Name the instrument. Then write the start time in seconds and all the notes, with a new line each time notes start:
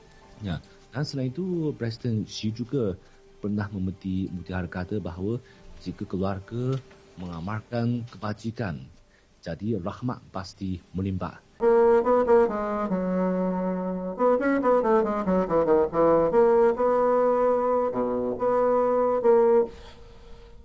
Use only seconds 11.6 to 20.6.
bassoon
11.60 A#3
12.03 B3
12.26 A#3
12.47 G#3
12.89 F#3
14.16 B3
14.39 C#4
14.62 B3
14.82 A3
15.03 G#3
15.25 F#3
15.47 E3
15.65 D#3
15.91 E3
16.31 A#3
16.76 B3
17.91 B2
18.38 B3
19.21 A#3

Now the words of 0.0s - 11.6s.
Ya. Dan selain itu, Presiden Xi juga pernah memeti mutiara kata bahawa jika keluarga mengamalkan kebajikan, jadi rahmat pasti melimpah.